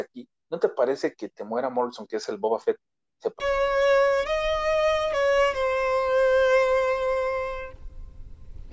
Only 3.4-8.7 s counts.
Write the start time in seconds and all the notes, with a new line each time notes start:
3.40 C#5
4.25 D#5
5.13 C#5
5.54 C5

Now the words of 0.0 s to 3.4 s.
aquí. ¿No te parece que te muera Morrison, que es el Boba Fett, se